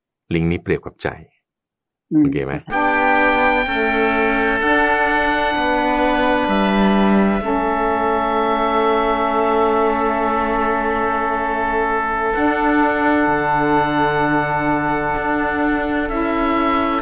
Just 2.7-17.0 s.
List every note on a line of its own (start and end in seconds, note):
2.70 3.66 B3
2.70 3.65 D4
2.70 3.64 G4
2.70 4.59 G5
3.66 4.61 A3
3.66 4.60 C#4
3.66 5.54 A4
4.60 5.54 D4
4.60 7.40 D4
4.60 6.48 F#5
5.55 6.47 B3
5.55 7.43 B4
6.47 7.40 G3
6.47 12.34 E5
7.40 12.32 A3
7.40 12.32 C#4
7.40 17.01 A4
12.34 16.08 D4
12.34 13.27 D4
12.34 16.08 F#5
13.27 15.14 D3
15.16 16.09 D4
16.08 17.01 C#4
16.08 17.01 E4
16.08 17.01 E5